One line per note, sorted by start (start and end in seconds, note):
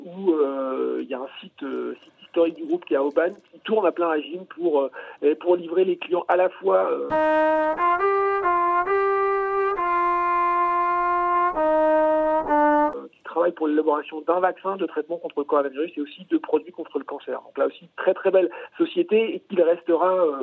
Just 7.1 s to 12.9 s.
7.10 7.77 D#4
7.77 7.99 F4
7.99 8.43 G4
8.43 8.86 F4
8.86 9.75 G4
9.76 11.54 F4
11.54 12.44 D#4
12.47 12.92 D4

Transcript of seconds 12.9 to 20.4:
qui travaillent pour l'élaboration d'un vaccin, de traitement contre le coronavirus et aussi de produits contre le cancer. Donc là aussi, très très belle société et qu'il restera